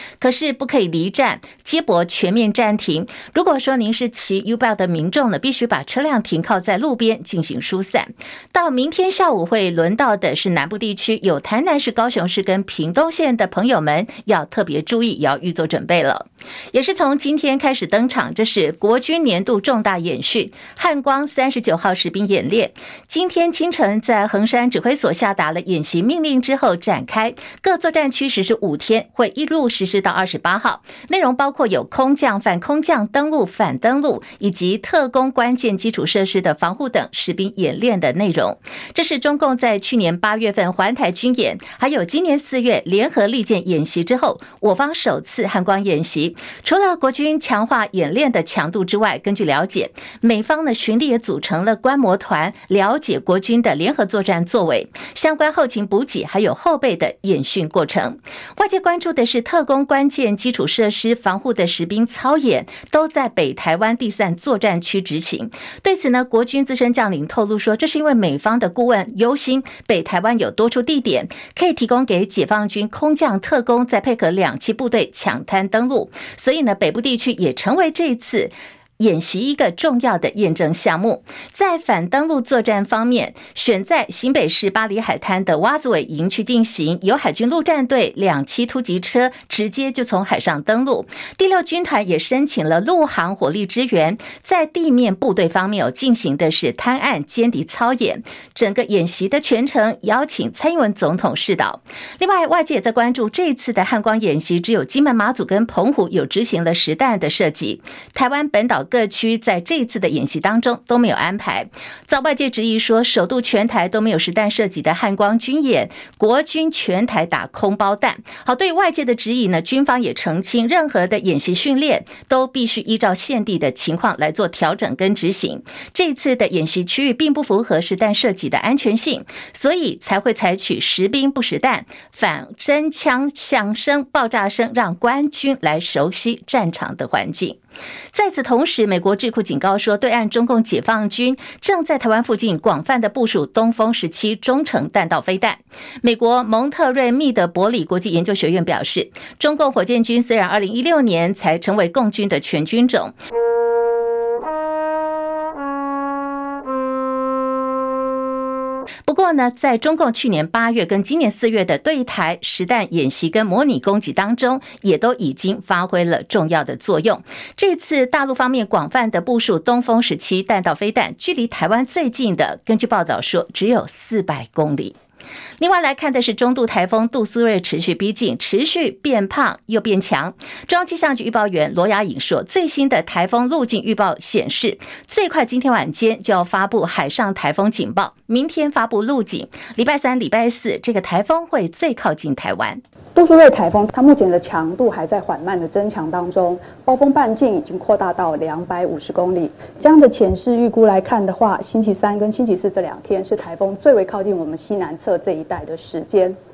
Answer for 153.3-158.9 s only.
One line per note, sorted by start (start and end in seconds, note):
153.30 154.41 A#3
154.44 155.54 D#4
155.54 156.63 C#4
156.63 158.86 C4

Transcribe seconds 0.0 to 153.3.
可是不可以离站接驳全面暂停。如果说您是骑 U-Bike 的民众呢，必须把车辆停靠在路边进行疏散。到明天下午会轮到的是南部地区，有台南市、高雄市跟屏东县的。朋友们要特别注意，也要预做准备了。也是从今天开始登场，这是国军年度重大演训——汉光三十九号士兵演练。今天清晨在横山指挥所下达了演习命令之后展开，各作战区实施五天，会一路实施到二十八号。内容包括有空降、反空降、登陆、反登陆，以及特攻关键基础设施的防护等士兵演练的内容。这是中共在去年八月份环台军演，还有今年四月联合利剑演习之后，我方首次汉光演习。除了国军强化演练的强度之外，根据了解，美方呢巡力也组成了观摩团，了解国军的联合作战作为、相关后勤补给，还有后备的演训过程。外界关注的是特工关键基础设施防护的实兵操演，都在北台湾第三作战区执行。对此呢，国军资深将领透露说，这是因为美方的顾问忧心北台湾有多处地点可以提供给解放军空降。特工再配合两栖部队抢滩登陆，所以呢，北部地区也成为这一次。演习一个重要的验证项目，在反登陆作战方面，选在新北市巴里海滩的洼子尾营区进行，由海军陆战队两栖突击车直接就从海上登陆。第六军团也申请了陆航火力支援，在地面部队方面有进行的是滩岸歼敌操演。整个演习的全程邀请蔡英文总统视导。另外，外界也在关注这次的汉光演习，只有金门、马祖跟澎湖有执行了实弹的射击，台湾本岛。各区在这次的演习当中都没有安排，遭外界质疑说，首度全台都没有实弹射击的汉光军演，国军全台打空包弹。好，对外界的质疑呢，军方也澄清，任何的演习训练都必须依照现地的情况来做调整跟执行。这次的演习区域并不符合实弹射击的安全性，所以才会采取实兵不实弹，反真枪响声、爆炸声，让官军来熟悉战场的环境。在此同时，美国智库警告说，对岸中共解放军正在台湾附近广泛的部署东风十七中程弹道飞弹。美国蒙特瑞密德伯里国际研究学院表示，中共火箭军虽然二零一六年才成为共军的全军种，